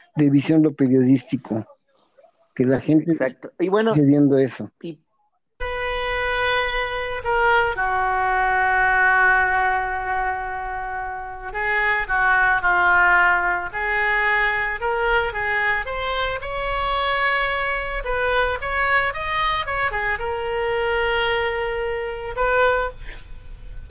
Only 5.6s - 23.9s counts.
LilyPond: \new Staff \with { instrumentName = "oboe" } { \time 4/4 \tempo 4 = 111 b'2. ais'4 | fis'1~ | fis'2. gis'4 | fis'4 f'2 gis'4~ |
gis'4 ais'4 gis'4 c''4 | cis''2. b'4 | cis''4 dis''4 cis''8 gis'8 ais'4~ | ais'2. b'4 | }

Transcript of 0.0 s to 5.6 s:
de visión lo periodístico, que la gente Exacto. Y bueno, viendo eso. Y,